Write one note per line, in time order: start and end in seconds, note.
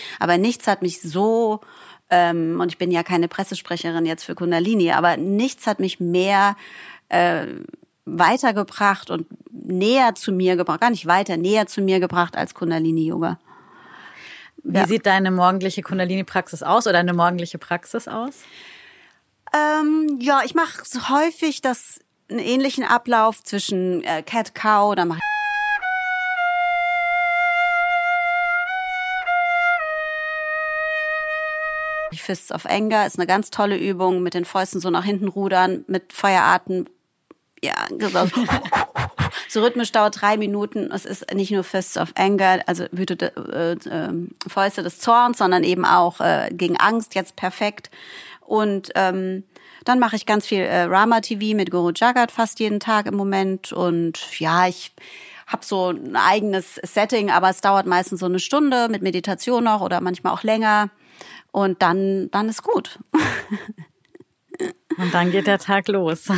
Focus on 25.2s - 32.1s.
25.20 25.78 G#5
25.81 26.36 F#5
26.36 28.66 F5
28.66 29.23 F#5
29.25 29.78 F5
29.78 32.09 D#5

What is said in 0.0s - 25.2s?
aber nichts hat mich so, ähm, und ich bin ja keine Pressesprecherin jetzt für Kundalini, aber nichts hat mich mehr äh, weitergebracht und näher zu mir gebracht, gar nicht weiter, näher zu mir gebracht als Kundalini-Yoga. Wie ja. sieht deine morgendliche Kundalini-Praxis aus oder eine morgendliche Praxis aus? Ähm, ja, ich mache häufig das einen ähnlichen Ablauf zwischen äh, Cat Cow, da mache